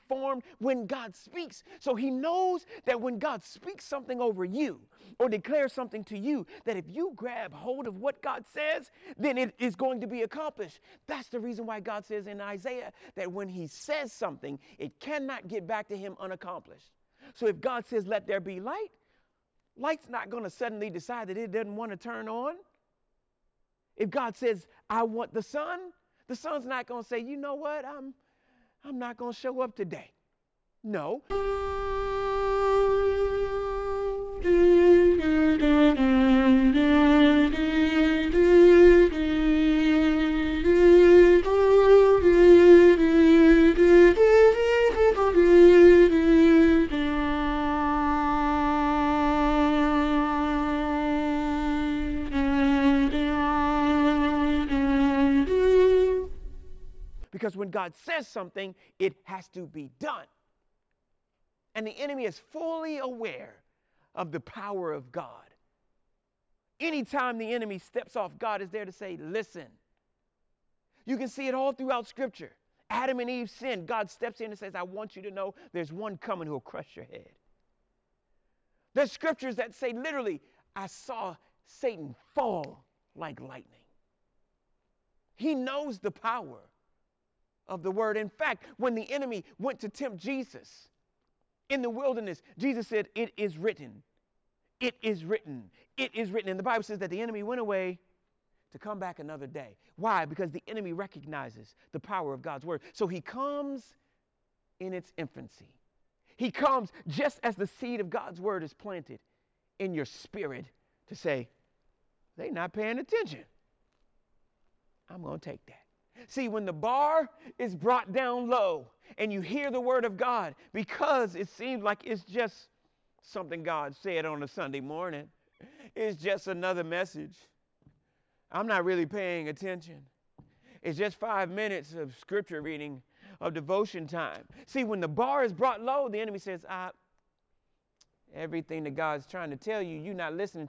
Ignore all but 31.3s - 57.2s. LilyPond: \new Staff \with { instrumentName = "viola" } { \time 4/4 \tempo 4 = 77 g'1 | f'4 dis'8 d'8 c'4 d'4 | dis'4 f'4 dis'2 | f'4 g'4 f'4 e'4 |
f'8 a'8 ais'8 a'16 g'16 f'4 e'4 | d'1~ | d'2. cis'4 | d'2 cis'4 fis'4 | }